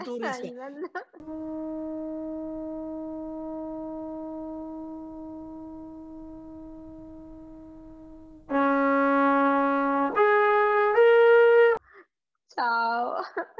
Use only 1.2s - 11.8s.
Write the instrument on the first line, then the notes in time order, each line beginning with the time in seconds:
trombone
1.20 D#4
8.50 C#4
10.16 G#4
10.94 A#4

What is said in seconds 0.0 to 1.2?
Tourist.